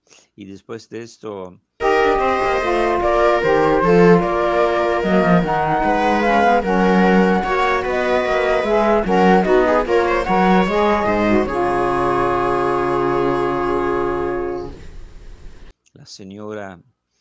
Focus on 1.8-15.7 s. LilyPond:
<<
  \new Staff \with { instrumentName = "flute" } { \time 4/4 \tempo 4 = 149 dis''2. d''4 | c''2 d''2 | dis''4 fis''2 f''4 | fis''2. dis''4~ |
dis''4 e''4 fis''4 dis''4 | cis''4 fis''4 dis''2 | cis''1~ | cis''1 | }
  \new Staff \with { instrumentName = "viola" } { \time 4/4 ais'4 c''2 ais'4~ | ais'4 a'4 ais'2~ | ais'2 b'2 | ais'2 cis''4 b'4~ |
b'2 ais'4 fis'8 gis'8 | ais'8 c''8 cis''2 c''4 | gis'1~ | gis'1 | }
  \new Staff \with { instrumentName = "saxophone" } { \time 4/4 g'2 f'2 | g'4 f'2. | ais4 dis'2 cis'8 b8 | cis'2 fis'2~ |
fis'4 gis'4 cis'4 dis'4 | f'4 ais'4 gis'4. fis'8 | f'1~ | f'1 | }
  \new Staff \with { instrumentName = "cello" } { \time 4/4 dis'8 d'8 c'8 ais8 a4 ais4 | dis4 f4 ais2 | fis8 f8 dis4 gis2 | fis2 ais4 b4 |
ais4 gis4 fis4 b4 | ais4 fis4 gis4 gis,4 | cis1~ | cis1 | }
>>